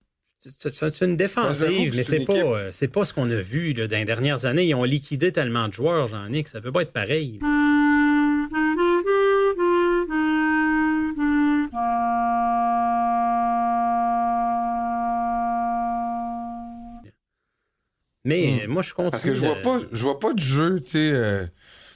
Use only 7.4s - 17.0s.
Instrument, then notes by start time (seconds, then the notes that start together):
clarinet
7.41 D4
8.51 D#4
8.75 F4
9.03 G4
9.55 F4
10.06 D#4
11.14 D4
11.71 A#3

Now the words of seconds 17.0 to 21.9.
là. Mais euh, moi, je continue. Hmm. Parce que je vois pas, je vois pas de jeu, tu sais. euh,